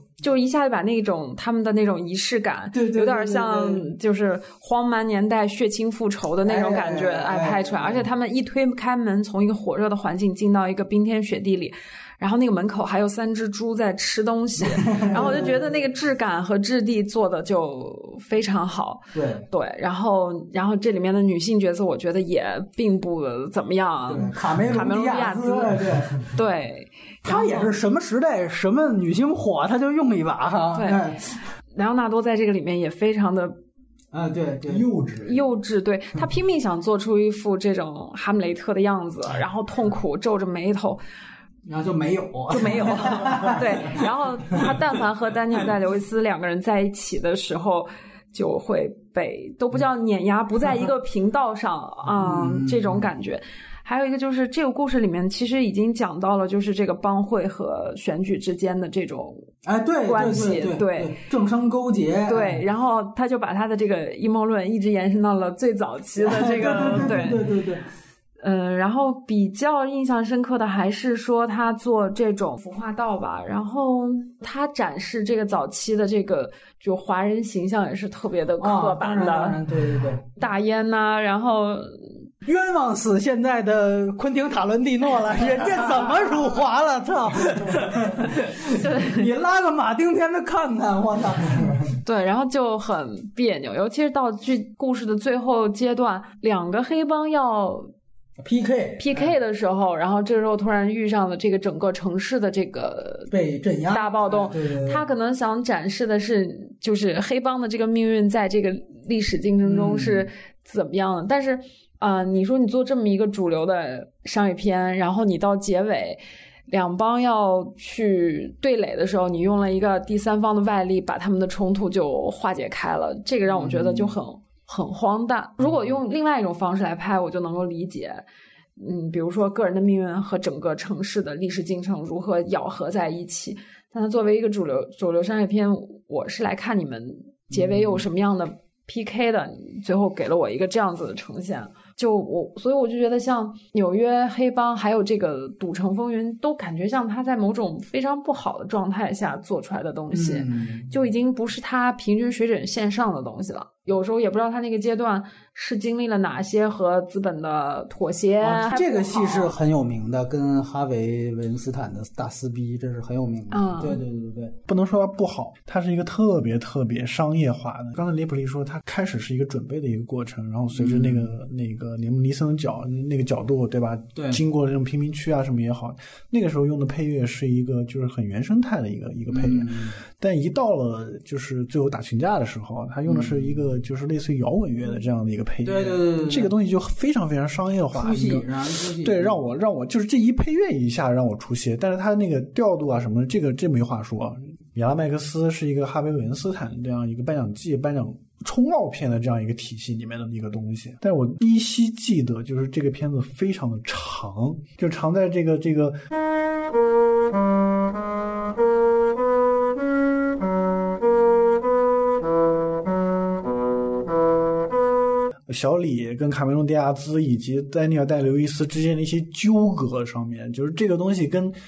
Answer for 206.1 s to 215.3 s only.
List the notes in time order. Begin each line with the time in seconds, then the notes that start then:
206.10 D#4
206.72 A#3
207.31 G3
207.92 G#3
208.56 A#3
209.15 B3
209.75 C#4
210.40 F#3
211.00 A#3
211.60 B3
212.21 E3
212.84 F#3
213.42 B2
214.06 E3
214.69 B3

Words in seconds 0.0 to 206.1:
就一下就把那种他们的那种仪式感，对对对有点像就是荒蛮年代血亲复仇的那种感觉，哎拍出来。哎而且他们一推开门，从一个火热的环境进到一个冰天雪地里。然后那个门口还有三只猪在吃东西，然后我就觉得那个质感和质地做的就非常好。对。对，然后然后这里面的女性角色，我觉得也并不怎么样。对，卡梅卡梅隆隆迪亚兹对，对，他也是什么时代什么女星火，他就用一把哈。对。哎。莱昂纳多在这个里面也非常的啊，对对，幼稚，幼稚，对 他拼命想做出一副这种哈姆雷特的样子，然后痛苦皱着眉头。然后就没有，就没有。对，然后他但凡和丹尼尔戴刘易斯两个人在一起的时候，就会被都不叫碾压，不在一个频道上啊、嗯。这种感觉。还有一个就是这个故事里面其实已经讲到了，就是这个帮会和选举之间的这种哎，对，关系对政商勾结，对，然后他就把他的这个阴谋论一直延伸到了最早期的这个对对对对，嗯，然后比较印象深刻的还是说他做这种服化道吧，然后他展示这个早期的这个就华人形象也是特别的刻板的，对对对，大烟呐、然后冤枉死现在的昆汀塔伦蒂诺了， 人家怎么辱华了？操！你拉个马丁片子看看，我操！对，然后就很别扭，尤其是到剧故事的最后阶段，两个黑帮要 PK PK 的时候，然后这时候突然遇上了这个整个城市的这个被镇压大暴动，对对对他可能想展示的是，就是黑帮的这个命运在这个历史进程中是怎么样的。但是啊、呃你说你做这么一个主流的商业片，然后你到结尾。两帮要去对垒的时候，你用了一个第三方的外力，把他们的冲突就化解开了，这个让我觉得就很、很荒诞。如果用另外一种方式来拍，我就能够理解。嗯，比如说个人的命运和整个城市的历史进程如何咬合在一起。但它作为一个主流主流商业片，我是来看你们结尾有什么样的 PK 的，你最后给了我一个这样子的呈现。就我，所以我就觉得像纽约黑帮，还有这个赌城风云，都感觉像他在某种非常不好的状态下做出来的东西，嗯就已经不是他平均水准线上的东西了。有时候也不知道他那个阶段是经历了哪些和资本的妥协。这个戏是很有名的，跟哈维·韦恩斯坦的大撕逼，这是很有名的。嗯对对对对，不能说它不好，它是一个特别特别商业化的。刚才雷普利说，他开始是一个准备的一个过程，然后随着那个、那个连姆尼森的角那个角度，对吧？对。经过这种贫民区啊什么也好，那个时候用的配乐是一个就是很原生态的一个一个配乐，嗯。但一到了就是最后打群架的时候，他用的是一个就是类似于摇滚乐的这样的一个配乐，对对对对对。这个东西就非常非常商业化，出戏你知道让人出戏。对，让我让我就是这一配乐一下让我出戏，但是他那个调度啊什么的，这个这没话说。米拉麦克斯是一个哈维·韦恩斯坦这样一个颁奖季、颁奖冲奥片的这样一个体系里面的一个东西，但我依稀记得就是这个片子非常的长，就长在这个这个